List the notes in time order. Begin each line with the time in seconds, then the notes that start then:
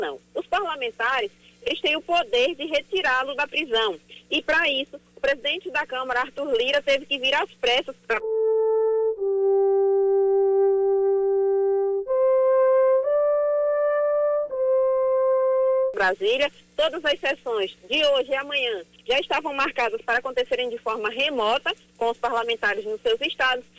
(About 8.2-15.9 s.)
8.20 A4
9.17 G4
12.06 C5
13.03 D5
14.49 C5